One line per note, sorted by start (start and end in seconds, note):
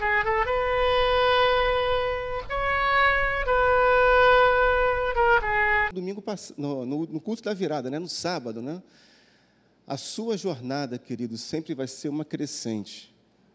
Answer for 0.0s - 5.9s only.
0.00 0.24 G#4
0.24 0.45 A4
0.45 2.42 B4
2.49 3.46 C#5
3.46 5.15 B4
5.15 5.40 A#4
5.41 5.90 G#4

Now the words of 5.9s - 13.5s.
domingo no, no culto da virada, né? no sábado. Né? A sua jornada, querido, sempre vai ser uma crescente.